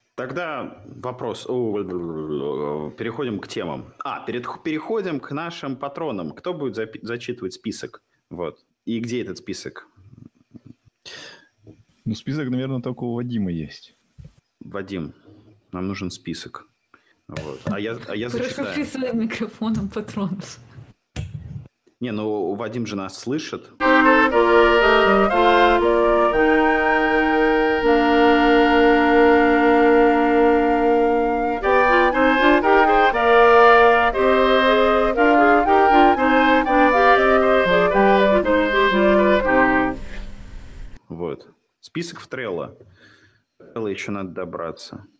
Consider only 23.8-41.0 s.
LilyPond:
<<
  \new Staff \with { instrumentName = "flute" } { \time 4/4 \tempo 4 = 119 c''4 d''4 dis''4 f''4 | d''4 g''2. | f''1~ | f''2.~ f''8 g''8~ |
g''8 gis''4 g''4 f''4.~ | f''8 dis''2 f''4 g''8~ | g''8 gis''4 g''8 f''8 dis''4 d''8 | g''8 d''8 c''4 d''4 c''4 | }
  \new Staff \with { instrumentName = "oboe" } { \time 4/4 g'8 a'8 ais'2 c''4 | ais'1~ | ais'1~ | ais'2.~ ais'8 d''8~ |
d''8 c''4 ais'8 c''8 d''4.~ | d''8 c''2 f'4 ais'8~ | ais'8 c''4 d''4. c''4 | b'4 c''4. b'8 g'4 | }
  \new Staff \with { instrumentName = "clarinet" } { \time 4/4 dis'4 f'4 g'4 f'4~ | f'4 dis'2. | d'1~ | d'2.~ d'8 g'8 |
f'8 dis'8 f'8 g'8 gis'8 ais'4.~ | ais'8 g'4 gis'4 ais'8 gis'8 g'8 | f'8 dis'4 d'8 g'4. gis'8 | g'8. f'16 dis'8 g'8 f'4 dis'4 | }
  \new Staff \with { instrumentName = "bassoon" } { \time 4/4 c'4 ais4 a8 g8 a4 | ais4 dis2. | ais1~ | ais2.~ ais8 b8~ |
b8 c'8 d'8 dis'4 ais4.~ | ais8 c'2 d'4 dis'8 | d'8 c'4 b4 c'4 f8 | g4 gis4 g4 c4 | }
>>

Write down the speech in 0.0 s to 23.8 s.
Тогда вопрос. Переходим к темам. А, перед, переходим к нашим патронам. Кто будет зачитывать список? Вот. И где этот список? Ну, список, наверное, только у Вадима есть. Вадим, нам нужен список. Вот. А я, а я зачитаю. своим микрофоном патронов. Не, ну Вадим же нас слышит.